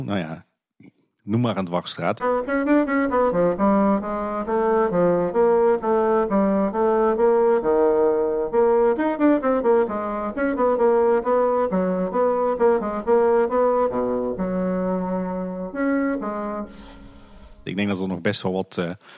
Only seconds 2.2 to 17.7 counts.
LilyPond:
\new Staff \with { instrumentName = "bassoon" } { \time 4/4 \tempo 4 = 133 b8 cis'8 d'8 cis'8 b8 f8 g4 | gis4 a4 f4 ais4 | a4 g4 a4 ais4 | dis2 ais4 dis'8 d'8 |
c'8 ais8 gis4 cis'8 b8 ais4 | b4 fis4 b4 ais8 gis8 | ais4 b4 b,4 fis4~ | fis2 cis'4 gis4 | }